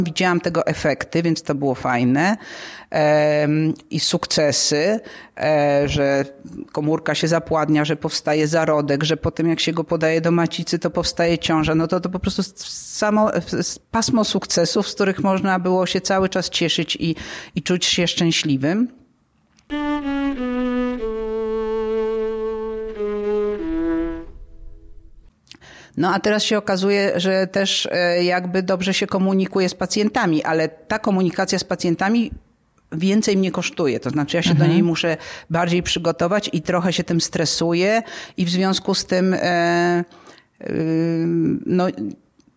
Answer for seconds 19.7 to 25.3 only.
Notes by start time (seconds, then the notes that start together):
19.70 D4
20.02 C#4
20.36 B3
20.99 A3
22.95 G#3
23.59 E3